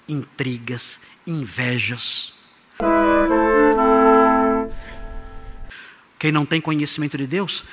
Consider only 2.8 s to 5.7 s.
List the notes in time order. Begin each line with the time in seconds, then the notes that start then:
2.80 G#3 E4 B4 E5
3.04 D5
3.27 A3 A4 C5
3.51 D4
3.73 C4 E4 A4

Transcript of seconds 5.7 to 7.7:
Quem não tem conhecimento de Deus